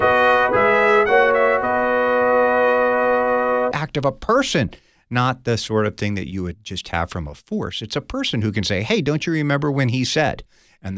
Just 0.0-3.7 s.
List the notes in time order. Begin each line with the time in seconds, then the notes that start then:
0.00 B3 F#4 B4 D#5
0.52 G#3 G#4 E5
1.05 A#3 F#4 C#5 F#5
1.33 E5
1.60 B3 B4 D#5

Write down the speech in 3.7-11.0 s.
act of a person not the sort of thing that you would just have from a force. It's a person who can say, Hey, don't you remember when he said? And